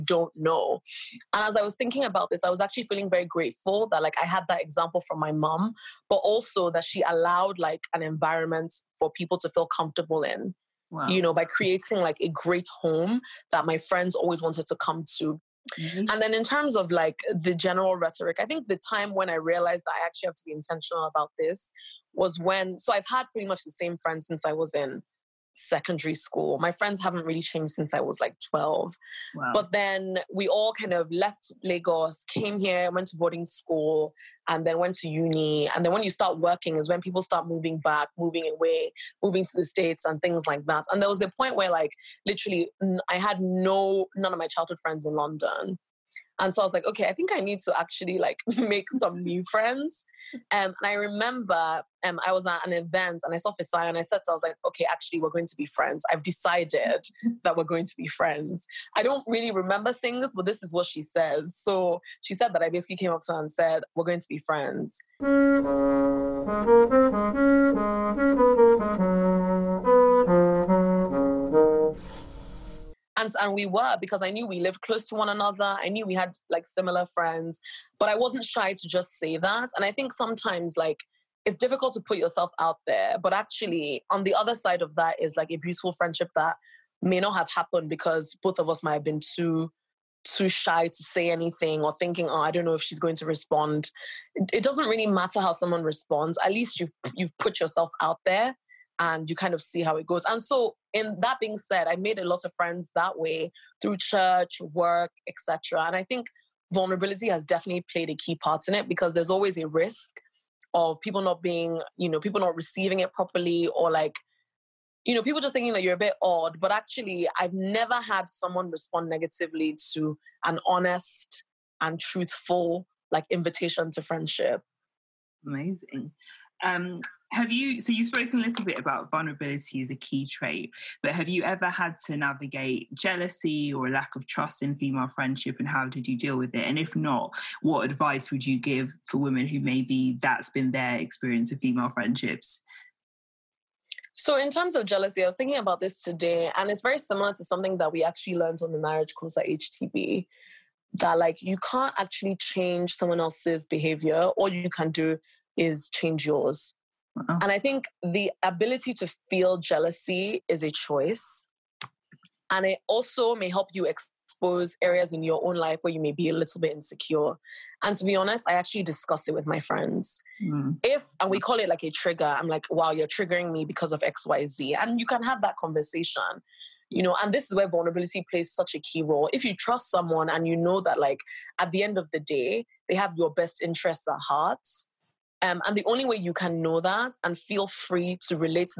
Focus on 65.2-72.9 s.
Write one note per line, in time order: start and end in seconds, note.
65.20 65.62 C#4
65.62 66.45 C#3
66.45 66.65 G#3
66.65 66.86 A#3
66.90 67.11 C4
67.11 67.32 G#3
67.32 67.73 C#4
67.73 68.15 G#3
68.15 68.35 C#4
68.35 68.55 B3
68.55 68.76 A#3
68.78 68.97 G#3
68.97 69.81 F#3
69.83 70.25 B3
70.26 70.66 F3
70.66 71.08 F#3
71.08 71.50 C#3
71.50 71.92 D#3